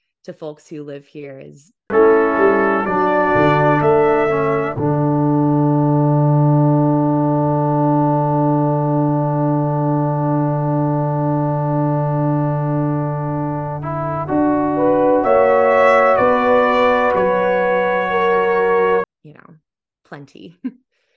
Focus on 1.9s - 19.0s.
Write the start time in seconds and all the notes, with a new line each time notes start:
1.90 A3 C#4 E4 A4
2.37 G3
2.85 F#3 D4 F#4 D5
3.34 D3
3.78 A3 A4 E5
4.28 C#4
4.76 D3 D4 F#5
13.82 E4
14.27 D4 F#4
14.76 B4
15.23 A#3 C#5 E5
16.16 B3 B4 D5
17.15 F#3 C#5
18.10 A#4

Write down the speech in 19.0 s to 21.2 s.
you know, plenty.